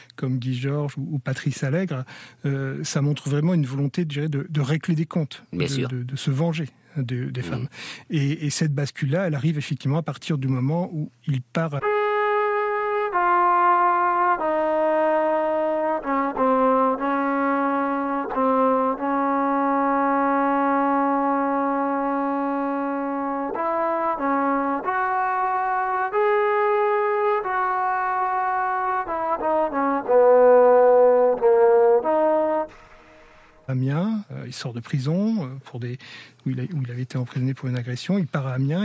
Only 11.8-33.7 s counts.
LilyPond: \new Staff \with { instrumentName = "trombone" } { \time 4/4 \tempo 4 = 92 gis'2 f'2 | dis'2~ dis'8 cis'8 c'4 | cis'2 c'4 cis'4~ | cis'1~ |
cis'2 e'4 cis'4 | fis'2 gis'2 | fis'2~ fis'8 e'8 dis'8 cis'8 | b2 ais4 dis'4 | }